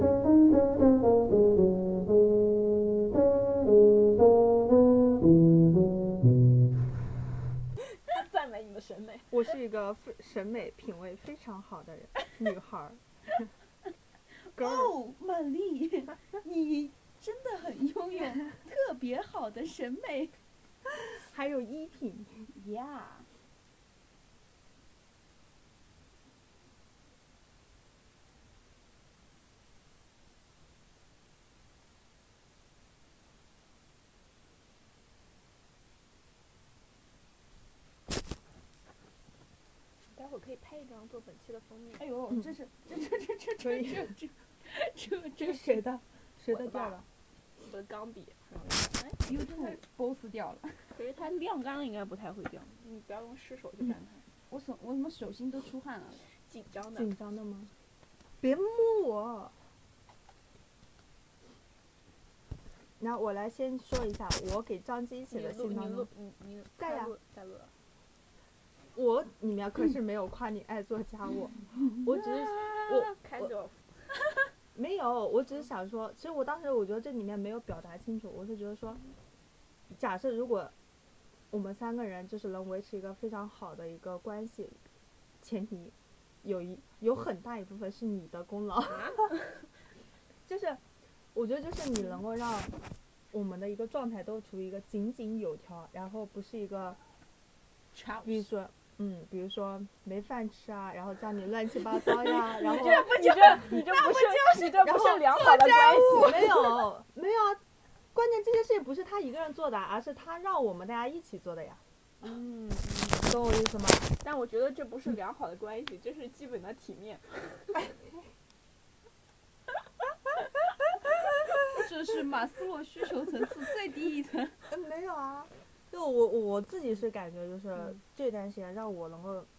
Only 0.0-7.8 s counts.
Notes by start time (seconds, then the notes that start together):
0.00 C#4
0.24 D#4
0.52 C#4
0.79 C4
1.02 A#3
1.30 G#3
1.56 F#3
2.07 G#3
3.14 C#4
3.65 G#3
4.18 A#3
4.68 B3
5.21 E3
5.73 F#3
6.22 B2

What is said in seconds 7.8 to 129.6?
赞美你的审美。我是一个非审美品味非常好的人，女孩儿。哦，曼丽，你真的很拥有特别好的审美还有衣品，呀。拍一张做本期的封面。哎呦，嗯这是这这这这这这这这这谁的？谁的掉了？我的钢笔，哎，YouTube boss 掉了。可是它晾干了应该不太会掉，你不要用湿手去沾它，我手我怎么手心都出汗了？紧张的。紧张的吗？别摸我。那我来先说一下我给张晶写你的信当中，你你在呀再录再录。我里面可是没有夸你爱做家务，我只是我没有，我只是想说，其实我当时我觉得这里面没有表达清楚，我是觉得说，假设如果我们三个人就是能维持一个非常好的一个关系，前提有一有很大一部分是你的功劳，就是我觉得就是你能够让我们的一个状态都处于一个井井有条，然后不是一个比如说。嗯，比如说没饭吃啊，然后叫你乱七八糟呀， 然后你这你这你这不是你这不是良好的关系。没有没有啊，关键这些事情不是他一个人做的，而是他让我们大家一起做的呀，嗯，懂我意思吗？但我觉得这不是良好的关系，这是基本的体面。这是马斯洛需求层次最低一层。嗯，没有啊，就我我自己是感觉就是嗯这段时间让我能够